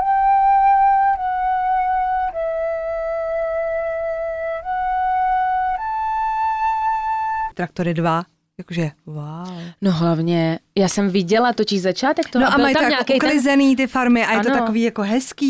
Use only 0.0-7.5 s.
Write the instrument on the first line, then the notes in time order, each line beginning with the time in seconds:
flute
0.00 G5
1.16 F#5
2.32 E5
4.61 F#5
5.76 A5